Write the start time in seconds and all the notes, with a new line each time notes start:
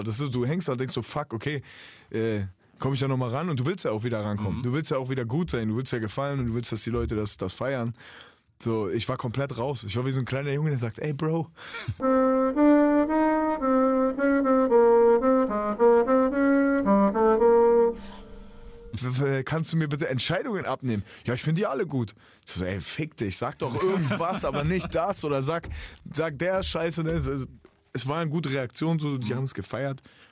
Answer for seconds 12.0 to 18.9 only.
12.00 C4
12.54 D4
13.07 D#4
13.59 C4
14.16 C#4
14.43 C4
14.69 A#3
15.20 C4
15.48 G#3
15.78 A#3
16.05 C4
16.30 C#4
16.84 G3
17.13 A3
17.38 A#3